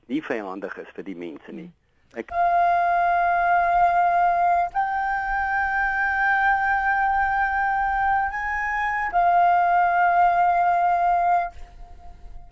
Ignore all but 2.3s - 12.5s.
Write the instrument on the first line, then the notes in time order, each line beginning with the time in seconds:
flute
2.30 F5
4.73 G5
8.30 G#5
9.11 F5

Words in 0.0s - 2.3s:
nie vyandig is vir die mense nie. Ek